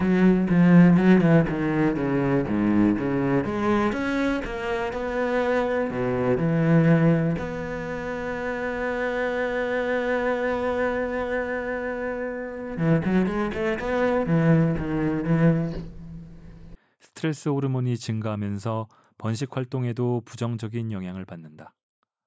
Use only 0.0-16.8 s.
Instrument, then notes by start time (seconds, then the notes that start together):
cello
0.00 F#3
0.49 F3
0.97 F#3
1.20 E3
1.49 D#3
1.96 C#3
2.47 G#2
2.98 C#3
3.44 G#3
3.92 C#4
4.44 A#3
4.92 B3
5.90 B2
6.37 E3
7.38 B3
12.77 E3
13.04 F#3
13.26 G#3
13.54 A3
13.79 B3
14.26 E3
14.78 D#3
15.24 E3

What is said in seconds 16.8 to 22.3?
스트레스 호르몬이 증가하면서 번식 활동에도 부정적인 영향을 받는다.